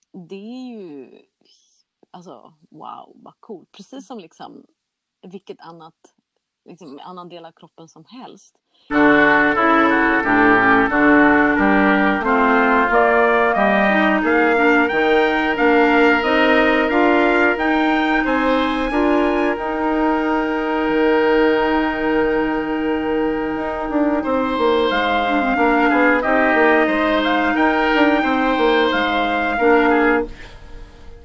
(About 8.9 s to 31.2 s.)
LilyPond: <<
  \new Staff \with { instrumentName = "trumpet" } { \time 4/4 \tempo 4 = 90 a'1 | ais'4 c''4 d''4 dis''4 | f''4 g''4 f''4 dis''4 | f''4 g''4 gis''2 |
g''1~ | g''1 | f''2 dis''4. f''8 | g''2 f''2 | }
  \new Staff \with { instrumentName = "oboe" } { \time 4/4 fis'4 e'8 fis'8 g'4 fis'4 | g'4 f'2 g'4 | gis'8 ais'2.~ ais'8~ | ais'2 c''4 ais'4~ |
ais'1~ | ais'2. c''4~ | c''4 ais'8 gis'8 g'4 c''4 | ais'4 c''2 ais'8 gis'8 | }
  \new Staff \with { instrumentName = "clarinet" } { \time 4/4 d'4 e'4 d'8 cis'8 d'4~ | d'4 c'4 ais4. dis'8~ | dis'8 d'8 dis'4 d'4 dis'4 | f'4 dis'2 f'4 |
dis'1~ | dis'1~ | dis'8 d'16 c'16 d'4 dis'2~ | dis'2. d'4 | }
  \new Staff \with { instrumentName = "bassoon" } { \time 4/4 d4 cis4 a,4 d4 | g4 a4 ais4 g4 | ais4 dis4 ais4 c'4 | d'4 dis'4 c'4 d'4 |
dis'2 dis2~ | dis2 dis'8 d'8 c'8 ais8 | gis4 ais8 b8 c'8 ais8 gis4 | dis'8 d'8 c'8 ais8 gis4 ais4 | }
>>